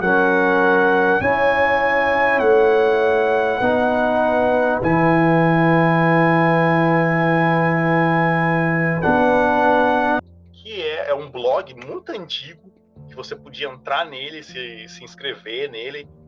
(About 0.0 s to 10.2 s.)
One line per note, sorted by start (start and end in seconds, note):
0.00 1.20 F#3
0.00 1.22 C#4
0.00 1.22 A#4
0.00 1.21 F#5
1.21 2.40 C#4
1.21 3.62 E4
1.21 3.58 C#5
1.21 2.39 G#5
2.39 3.60 A3
2.39 4.79 F#5
3.58 4.81 B3
3.58 4.82 D#4
3.58 10.18 B4
4.82 9.02 E3
4.82 9.02 E4
4.82 9.02 G#5
9.02 10.20 B3
9.02 10.20 D4
9.02 10.20 F#5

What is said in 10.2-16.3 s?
que é, é, um blog muito antigo que você podia entrar nele, se, se inscrever nele